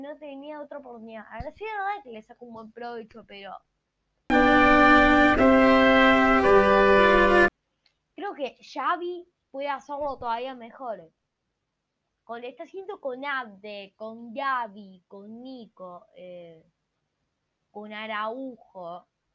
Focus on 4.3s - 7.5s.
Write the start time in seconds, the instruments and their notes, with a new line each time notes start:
4.30 tuba B3, cello D4, oboe D5, trumpet G5
5.37 tuba C4, cello G4, oboe C5, trumpet E5
6.42 tuba G3, oboe B4, trumpet D5
6.97 cello F4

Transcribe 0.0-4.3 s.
no tenía otra oportunidad. A ver, sí es verdad que le sacó un buen provecho, pero